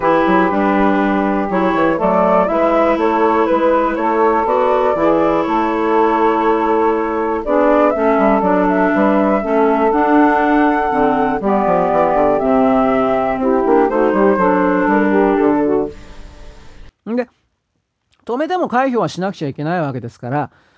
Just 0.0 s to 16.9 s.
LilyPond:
<<
  \new Staff \with { instrumentName = "flute" } { \time 4/4 \tempo 4 = 121 b'2. cis''4 | d''4 e''4 cis''4 b'4 | cis''4 d''2 cis''4~ | cis''2. d''4 |
e''4 d''8 e''2~ e''8 | fis''2. d''4~ | d''4 e''2 g'4 | c''2 ais'4 a'4 | }
  \new Staff \with { instrumentName = "saxophone" } { \time 4/4 g'1 | a'4 b'4 a'4 b'4 | a'2 gis'4 a'4~ | a'2. gis'4 |
a'2 b'4 a'4~ | a'2. g'4~ | g'2. e'4 | fis'8 g'8 a'4. g'4 fis'8 | }
  \new Staff \with { instrumentName = "clarinet" } { \time 4/4 e'4 d'2 e'4 | a4 e'2.~ | e'4 fis'4 e'2~ | e'2. d'4 |
cis'4 d'2 cis'4 | d'2 c'4 b4~ | b4 c'2~ c'8 d'8 | dis'4 d'2. | }
  \new Staff \with { instrumentName = "bassoon" } { \time 4/4 e8 fis8 g2 fis8 e8 | fis4 gis4 a4 gis4 | a4 b4 e4 a4~ | a2. b4 |
a8 g8 fis4 g4 a4 | d'2 d4 g8 f8 | e8 d8 c2 c'8 ais8 | a8 g8 fis4 g4 d4 | }
>>